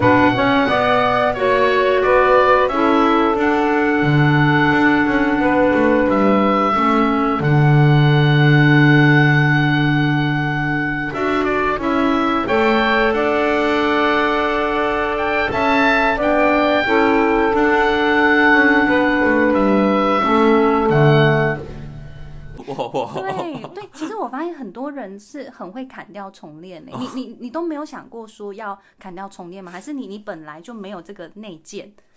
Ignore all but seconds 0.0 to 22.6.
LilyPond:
<<
  \new Staff \with { instrumentName = "oboe" } { \time 4/4 \tempo 4 = 89 fis''2 cis''4 d''4 | e''4 fis''2.~ | fis''4 e''2 fis''4~ | fis''1~ |
fis''8 e''8 d''8 e''4 g''4 fis''8~ | fis''2~ fis''8 g''8 a''4 | g''2 fis''2~ | fis''4 e''2 fis''4 | }
  \new Staff \with { instrumentName = "saxophone" } { \time 4/4 b'8 cis''8 d''4 cis''4 b'4 | a'1 | b'2 a'2~ | a'1~ |
a'2~ a'8 cis''4 d''8~ | d''2. e''4 | d''4 a'2. | b'2 a'2 | }
  \new Staff \with { instrumentName = "clarinet" } { \time 4/4 d'8 cis'8 b4 fis'2 | e'4 d'2.~ | d'2 cis'4 d'4~ | d'1~ |
d'8 fis'4 e'4 a'4.~ | a'1 | d'4 e'4 d'2~ | d'2 cis'4 a4 | }
  \new Staff \with { instrumentName = "double bass" } { \time 4/4 b,4 b4 ais4 b4 | cis'4 d'4 d4 d'8 cis'8 | b8 a8 g4 a4 d4~ | d1~ |
d8 d'4 cis'4 a4 d'8~ | d'2. cis'4 | b4 cis'4 d'4. cis'8 | b8 a8 g4 a4 d4 | }
>>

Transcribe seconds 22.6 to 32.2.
对对，其实我发现很多人是很会砍掉重练的。你你你都没有想过说要砍掉重练吗？还是你你本来就没有这个内建